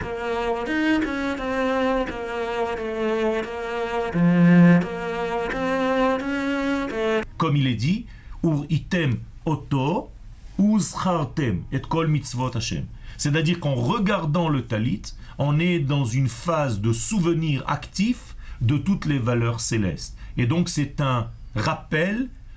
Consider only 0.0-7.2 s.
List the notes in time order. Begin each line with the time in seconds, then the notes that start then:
0.02 A#3
0.66 D#4
1.04 C#4
1.38 C4
2.09 A#3
2.77 A3
3.44 A#3
4.13 F3
4.82 A#3
5.52 C4
6.20 C#4
6.90 A3